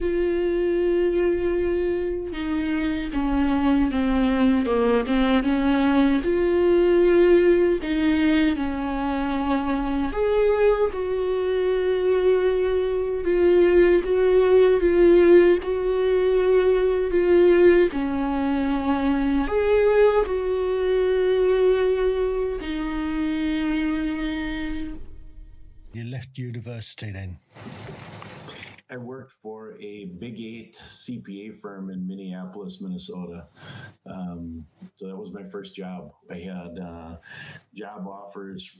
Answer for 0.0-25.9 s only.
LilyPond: \new Staff \with { instrumentName = "viola" } { \time 4/4 \tempo 4 = 77 f'2. dis'4 | cis'4 c'4 ais8 c'8 cis'4 | f'2 dis'4 cis'4~ | cis'4 gis'4 fis'2~ |
fis'4 f'4 fis'4 f'4 | fis'2 f'4 cis'4~ | cis'4 gis'4 fis'2~ | fis'4 dis'2. | }